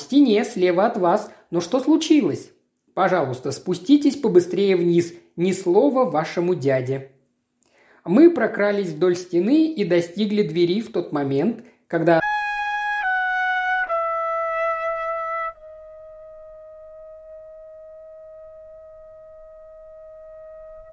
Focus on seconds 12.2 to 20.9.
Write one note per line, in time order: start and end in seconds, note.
12.20 13.03 G#5
13.03 13.86 F#5
13.88 15.54 E5
15.54 20.93 D#5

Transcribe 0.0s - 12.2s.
стене, слева от вас. Но что случилось? Пожалуйста, спуститесь побыстрее вниз. Ни слова вашему дяде». Мы прокрались вдоль стены и достигли двери в тот момент, когда